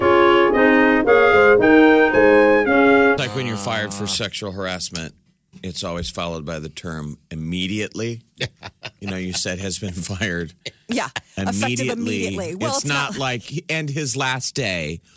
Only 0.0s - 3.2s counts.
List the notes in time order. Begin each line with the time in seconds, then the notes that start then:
0.00 C#4 F4 G#4 C#5
0.52 C4 D#4 D#5
1.04 A#3 G#4 C#5 F5
1.32 G#3 C5
1.57 D#4 A#4 G5
2.10 G#3 C5 G#5
2.65 C#4 G#4 F5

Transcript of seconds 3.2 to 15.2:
like when you're fired for sexual harassment, it's always followed by the term immediately. you know, you said has been fired. Yeah, effective Immediately. immediately. Well, it's, not, like, and his last day